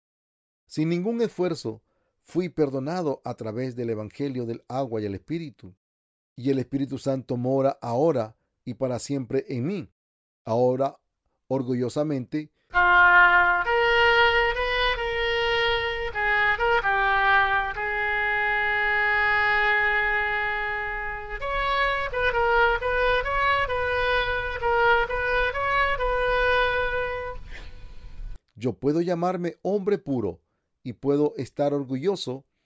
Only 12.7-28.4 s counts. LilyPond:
\new Staff \with { instrumentName = "oboe" } { \time 4/4 \tempo 4 = 131 f'2 ais'2 | b'4 ais'2~ ais'8 gis'8~ | gis'8 ais'8 g'2 gis'4~ | gis'1~ |
gis'2. cis''4~ | cis''8 b'8 ais'4 b'4 cis''4 | b'2 ais'4 b'4 | cis''4 b'2. | }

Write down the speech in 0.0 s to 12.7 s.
Sin ningún esfuerzo, fui perdonado a través del Evangelio del agua y el Espíritu, y el Espíritu Santo mora ahora y para siempre en mí. Ahora, orgullosamente,